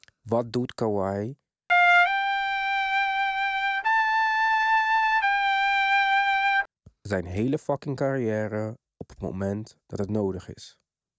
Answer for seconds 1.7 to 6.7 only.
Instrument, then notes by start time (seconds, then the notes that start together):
trumpet
1.70 F5
2.05 G5
3.84 A5
5.21 G5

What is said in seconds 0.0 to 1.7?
Wat doet Kawhi